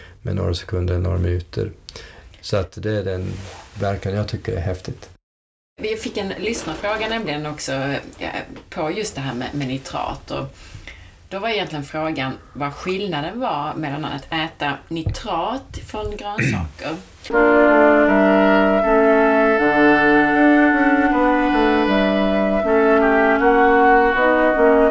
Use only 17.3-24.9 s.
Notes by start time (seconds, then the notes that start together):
17.30 A#3 D4 F4 D5
17.68 A3
18.07 G3 A#4 E5
18.81 A3 C#4 A4
19.57 D3 D4 F#5
20.33 D4
20.72 C#4
21.10 B3 B4
21.52 A3
21.86 G3 E5
22.62 A3 C#4 A4
23.00 G4
23.38 A#3 F#4 F#5
24.14 B3 D#4 D#5
24.53 A#3 C#4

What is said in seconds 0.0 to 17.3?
med några sekunder, några minuter. Så att det är den verkan jag tycker är häftigt. Vi fick en lyssnarfråga nämligen också på just det här med, med nitrat. Och då var egentligen frågan vad skillnaden var mellan att äta nitrat från grönsaker